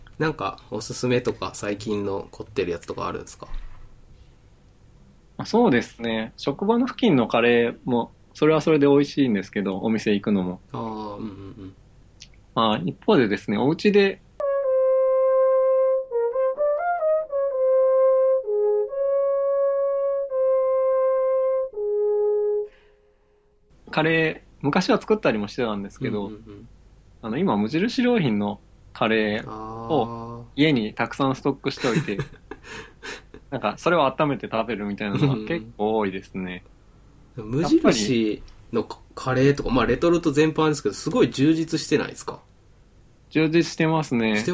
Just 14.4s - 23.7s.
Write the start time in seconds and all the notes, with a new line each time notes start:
14.40 C#5
14.63 C5
16.10 A#4
16.32 C5
16.57 D5
16.78 F5
17.00 D#5
17.29 C#5
17.50 C5
18.44 G#4
18.88 C#5
20.29 C5
21.73 G#4